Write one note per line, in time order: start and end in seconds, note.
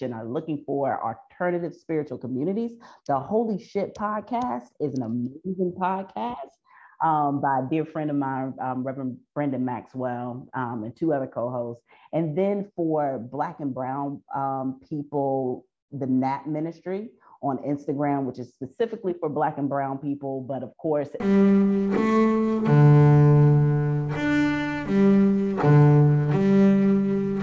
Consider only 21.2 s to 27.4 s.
21.20 21.93 G3
21.95 22.66 A3
22.66 24.13 D3
24.15 24.86 D4
24.86 25.59 G3
25.62 26.32 D3
26.32 27.42 G3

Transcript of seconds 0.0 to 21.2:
and are looking for alternative spiritual communities, the Holy Shit podcast is an amazing podcast um, by a dear friend of mine, um, Reverend Brendan Maxwell, um, and two other co-hosts. And then for Black and Brown um, people, the NAP Ministry on Instagram, which is specifically for Black and Brown people, but of course